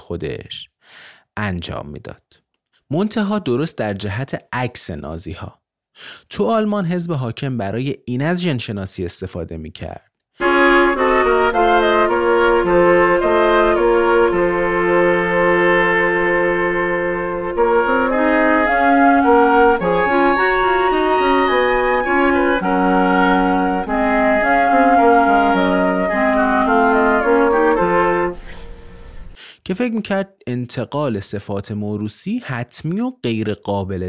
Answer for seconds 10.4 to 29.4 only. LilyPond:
<<
  \new Staff \with { instrumentName = "flute" } { \time 4/4 \tempo 4 = 107 cis''4 dis''4 f''8 dis''8 cis''4 | c''4 dis''4 cis''4 c''4~ | c''1~ | c''8. cis''4 dis''4 f''4 fis''16~ |
fis''8. gis''4 ais''2 gis''16~ | gis''4.~ gis''16 fis''2~ fis''16 | dis''4 f''2 dis''4~ | dis''4 f''8 dis''8 cis''4 c''4 | }
  \new Staff \with { instrumentName = "oboe" } { \time 4/4 gis'4 a'8 ais'8 c''4 ais'4 | a'4 c''4 ais'4 a'4~ | a'1~ | a'8. ais'4 gis'2 ais'16~ |
ais'8. cis''2 dis''4~ dis''16~ | dis''8. cis''8 b'8 ais'2~ ais'16 | gis'2 ais'2 | gis'8 fis'8 f'4. g'8 a'4 | }
  \new Staff \with { instrumentName = "clarinet" } { \time 4/4 f'4 fis'4 f'2~ | f'1~ | f'1~ | f'4.~ f'16 dis'4 cis'4~ cis'16~ |
cis'8. gis'8 f'8 fis'2~ fis'16~ | fis'8. f'4 cis'2~ cis'16 | c'4 cis'2. | c'2 cis'8 dis'8 f'4 | }
  \new Staff \with { instrumentName = "bassoon" } { \time 4/4 cis'4 c'8 ais8 a4 ais4 | f4 a4 ais4 f4~ | f1~ | f8. ais8 c'4. cis'4 ais16~ |
ais8. f8 cis'8 fis'8 f'8 dis'8 cis'8 b16~ | b8. cis'4 fis2~ fis16 | gis4 cis'8 c'8 ais8 gis8 fis4 | gis4 a4 ais4 f4 | }
>>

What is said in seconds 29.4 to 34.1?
که فکر می‌کرد انتقال صفات موروسی حتمی و غیر قابل